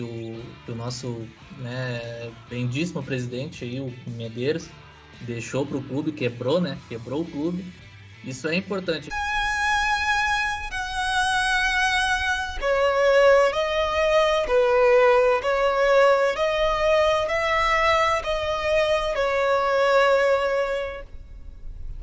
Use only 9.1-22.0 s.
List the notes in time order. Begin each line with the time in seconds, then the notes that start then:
9.10 G#5
10.71 F#5
12.61 C#5
13.52 D#5
14.47 B4
15.42 C#5
16.36 D#5
17.28 E5
18.23 D#5
19.15 C#5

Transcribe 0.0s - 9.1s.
o, que o nosso né, bendíssimo presidente aí, o Medeiros, deixou para o clube, quebrou, né, quebrou o clube. Isso é importante